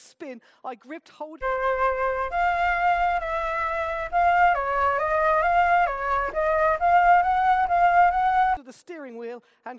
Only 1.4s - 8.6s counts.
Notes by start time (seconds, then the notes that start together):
1.41 C5
2.30 F5
3.20 E5
4.11 F5
4.54 C#5
4.99 D#5
5.42 F5
5.86 C#5
6.33 D#5
6.79 F5
7.22 F#5
7.68 F5
8.10 F#5